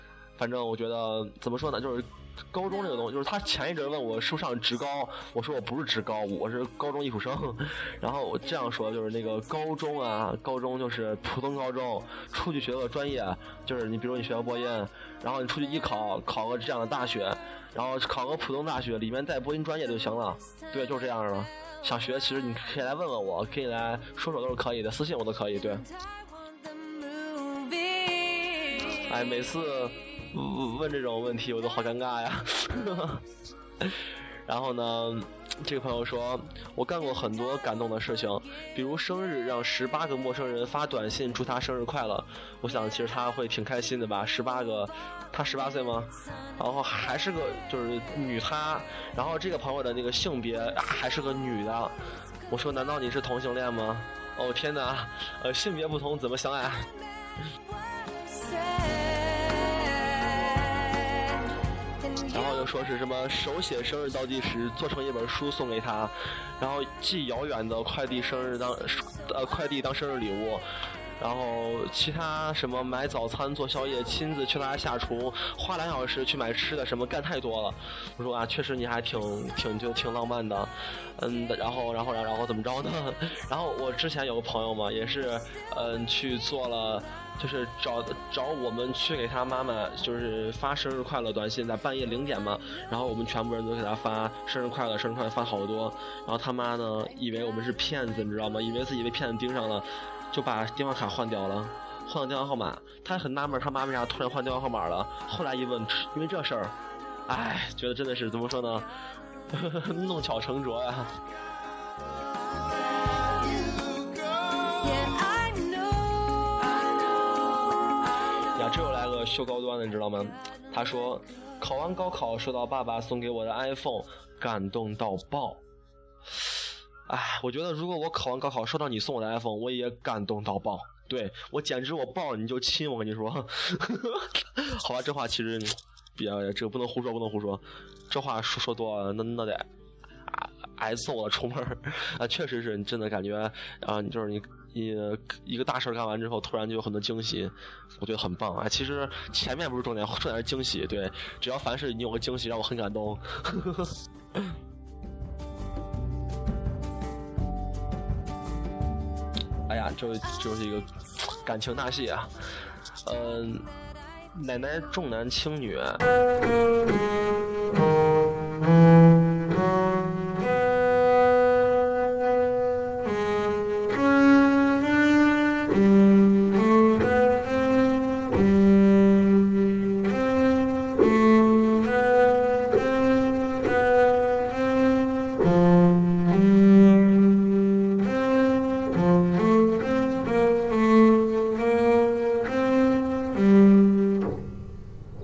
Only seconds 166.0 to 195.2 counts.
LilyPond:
\new Staff \with { instrumentName = "double bass" } { \time 4/4 \tempo 4 = 68 b8 ais8 gis4 dis4 e4 | fis4 b2. | gis4 cis'4 d'4 g4 | a8 b8 c'4 g2 |
c'4 a4 b4 c'4 | b4 c'4 f4 g4~ | g4 c'4 f8 a8 c'8 ais8 | a4 ais4 c'4 g4 | }